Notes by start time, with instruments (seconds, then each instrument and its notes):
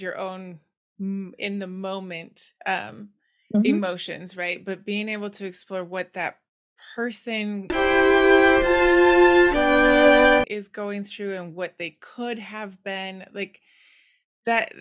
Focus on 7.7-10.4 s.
7.70 cello E4, viola G4, violin C5 G5
8.61 cello F4, viola F4, violin A5
9.51 cello B3, viola D4, violin D5 G5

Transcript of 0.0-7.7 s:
your own mm, in the moment um, Mhm. emotions, right? But being able to explore what that person